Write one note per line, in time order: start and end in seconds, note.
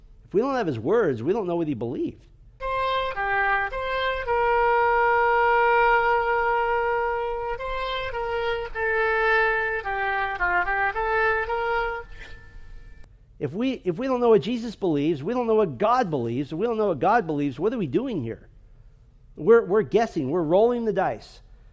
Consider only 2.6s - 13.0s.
2.60 3.15 C5
3.15 3.70 G4
3.71 4.26 C5
4.26 7.58 A#4
7.58 8.12 C5
8.12 8.68 A#4
8.74 9.83 A4
9.83 10.39 G4
10.39 10.65 F4
10.65 10.92 G4
10.94 11.47 A4
11.47 12.02 A#4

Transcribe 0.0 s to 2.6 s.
If we don't have his words, we don't know what he believed.